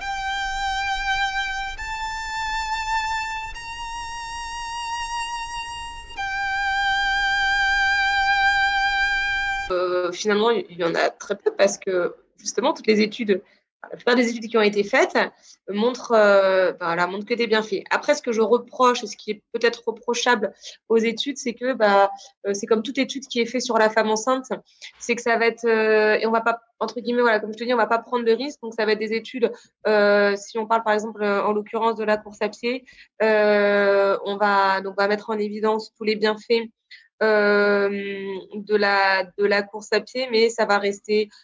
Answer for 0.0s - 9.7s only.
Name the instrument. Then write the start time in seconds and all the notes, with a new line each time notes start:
violin
0.00 G5
1.77 A5
3.54 A#5
6.16 G5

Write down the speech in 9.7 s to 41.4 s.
finalement, il y en a très peu parce que justement, toutes les études la plupart des études qui ont été faites montrent, euh, voilà, montrent que des bienfaits. Après, ce que je reproche, et ce qui est peut-être reprochable aux études, c'est que bah, euh, c'est comme toute étude qui est faite sur la femme enceinte, c'est que ça va être, euh, et on va pas, entre guillemets, voilà, comme je te dis, on va pas prendre de risque, donc ça va être des études, euh, si on parle par exemple, en l'occurrence de la course à pied, on va donc on va mettre en évidence tous les bienfaits euh, de la de la course à pied, mais ça va rester